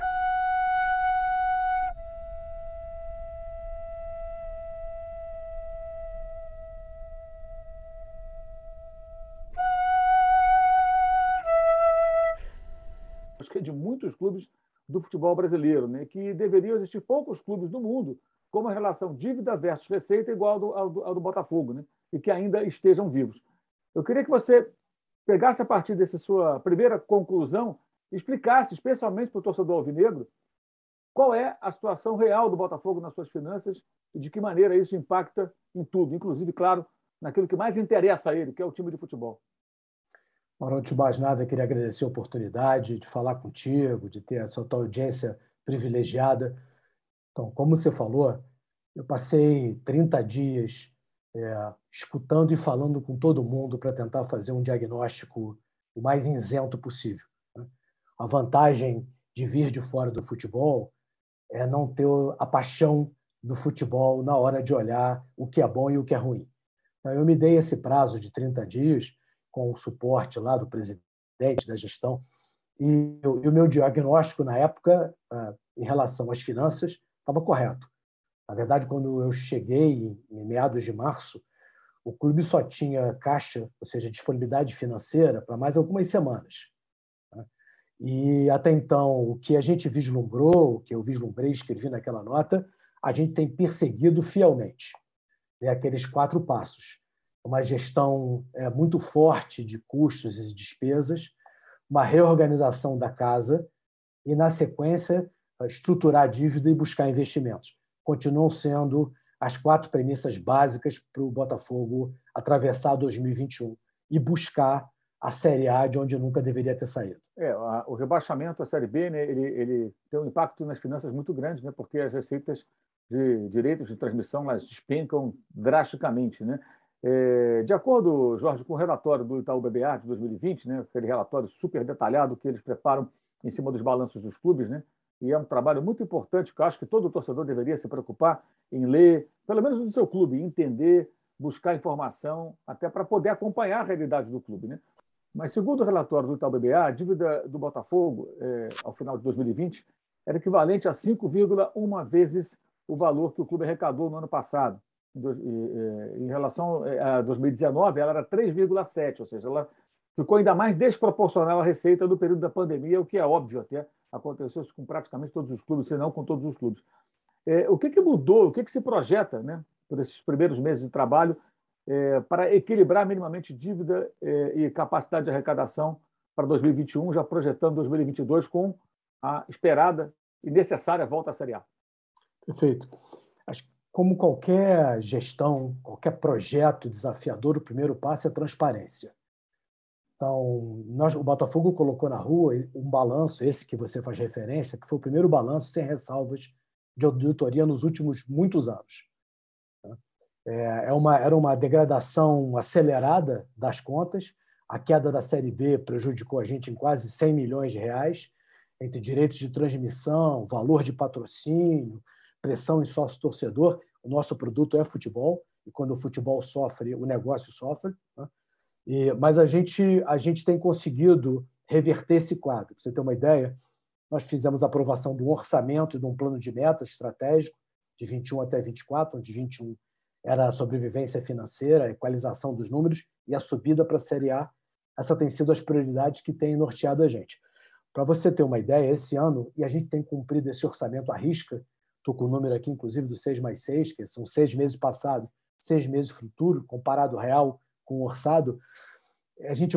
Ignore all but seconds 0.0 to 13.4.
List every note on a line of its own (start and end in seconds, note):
0.00 1.89 F#5
1.89 9.51 E5
9.56 11.41 F#5
11.41 12.36 E5